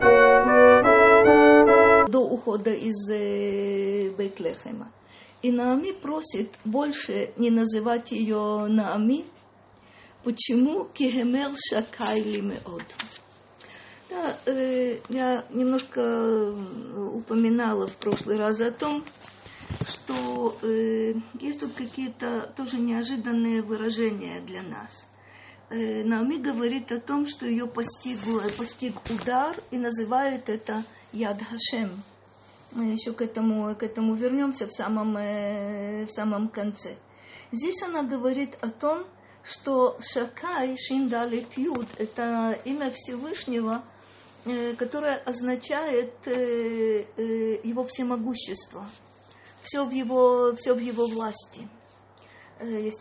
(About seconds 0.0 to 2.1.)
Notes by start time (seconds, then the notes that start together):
0.00 A#3 F#4 C#5 F#5
0.43 B3 B4 D5
0.81 C#4 E4 A4 E5
1.24 D4 F#5
1.66 C#4 E4 E5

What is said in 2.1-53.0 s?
до ухода из э, Бейтлехема. И Наами просит больше не называть ее Наами. Почему? Кихемер шакайли меод. Да, э, я немножко упоминала в прошлый раз о том, что э, есть тут какие-то тоже неожиданные выражения для нас. Э, Наоми говорит о том, что ее постиг, постиг удар и называет это Яд Хашем. Мы еще к этому, к этому вернемся в самом, э, в самом конце. Здесь она говорит о том, что Шакай Шиндалит Юд– это имя Всевышнего, э, которое означает э, э, его всемогущество– все в его, все в его власти. Э, есть